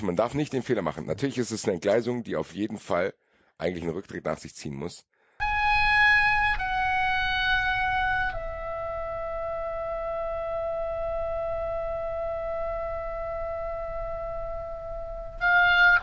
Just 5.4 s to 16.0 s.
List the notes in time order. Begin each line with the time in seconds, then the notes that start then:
5.40 G#5
6.58 F#5
8.33 E5
15.40 F5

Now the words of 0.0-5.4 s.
Man darf nicht den Fehler machen. Natürlich ist es eine Entgleisung, die auf jeden Fall eigentlich einen Rücktritt nach sich ziehen muss.